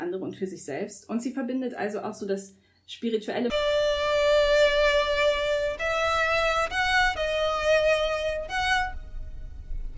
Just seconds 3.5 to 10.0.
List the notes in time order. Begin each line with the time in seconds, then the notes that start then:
3.50 D5
5.79 E5
6.70 F#5
7.15 D#5
8.48 F#5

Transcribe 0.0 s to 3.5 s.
andere und für sich selbst. Und sie verbindet also auch so das Spirituelle